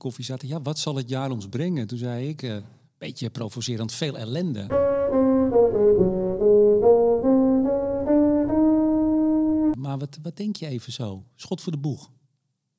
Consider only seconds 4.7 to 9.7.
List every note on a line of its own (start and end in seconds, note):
4.70 5.11 C#4
5.11 5.51 C4
5.51 5.72 A#3
5.73 5.94 G#3
5.97 6.39 F#3
6.39 6.81 G#3
6.82 7.22 A#3
7.22 7.63 C4
7.63 8.05 C#4
8.05 8.47 D4
8.48 9.73 D#4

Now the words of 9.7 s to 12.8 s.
Maar wat, wat denk je even zo? Schot voor de boeg.